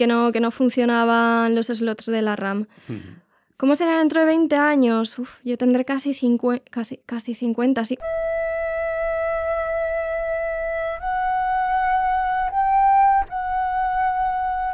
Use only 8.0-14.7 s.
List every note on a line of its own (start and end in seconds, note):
8.00 11.00 E5
11.00 12.50 F#5
12.50 13.25 G5
13.28 14.74 F#5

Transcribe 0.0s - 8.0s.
Que, no, que no funcionaban los slots de la RAM. ¿Cómo será dentro de 20 años? Uf, yo tendré casi, casi, casi 50, sí.